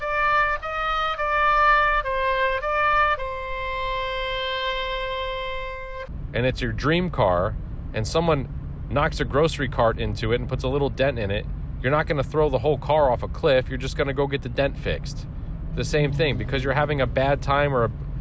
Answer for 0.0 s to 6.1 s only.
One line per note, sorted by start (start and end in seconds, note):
0.00 0.58 D5
0.61 1.17 D#5
1.17 2.03 D5
2.03 2.61 C5
2.61 3.17 D5
3.17 6.06 C5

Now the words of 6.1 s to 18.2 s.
and it's your dream car and someone knocks a grocery cart into it and puts a little dent in it, you're not going to throw the whole car off a cliff. You're just going to go get the dent fixed. The same thing because you're having a bad time or a,